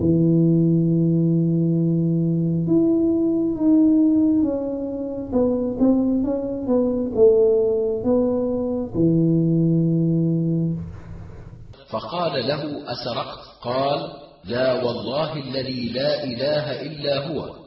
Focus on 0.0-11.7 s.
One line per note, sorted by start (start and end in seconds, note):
0.00 2.67 E3
2.67 3.56 E4
3.56 4.42 D#4
4.42 5.32 C#4
5.32 5.77 B3
5.79 6.23 C4
6.23 6.67 C#4
6.67 7.12 B3
7.14 8.04 A3
8.04 8.93 B3
8.94 10.73 E3